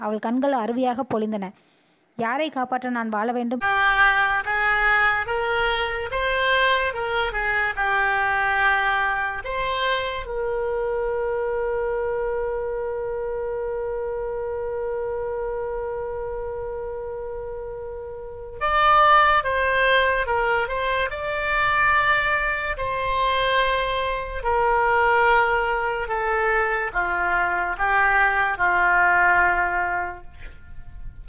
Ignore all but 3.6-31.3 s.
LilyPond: \new Staff \with { instrumentName = "oboe" } { \time 4/4 \tempo 4 = 72 g'4 gis'4 ais'4 c''4 | ais'8 gis'8 g'2 c''4 | ais'1~ | ais'1~ |
ais'2 d''4 c''4 | ais'8 c''8 d''2 c''4~ | c''4 ais'2 a'4 | f'4 g'4 f'2 | }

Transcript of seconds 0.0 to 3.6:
அவள் கண்கள் அருவியாக பொழிந்தன. யாரை காப்பாற்ற நான் வாழ வேண்டும்?